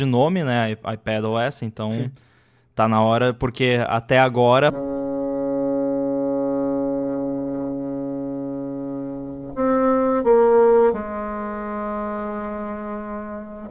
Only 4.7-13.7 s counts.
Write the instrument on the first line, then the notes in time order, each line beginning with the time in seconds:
bassoon
4.70 C#3
9.55 C4
10.24 A#3
10.92 G#3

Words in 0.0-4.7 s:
nome, né? iPadOS, então Sim. Tá na hora, porque até agora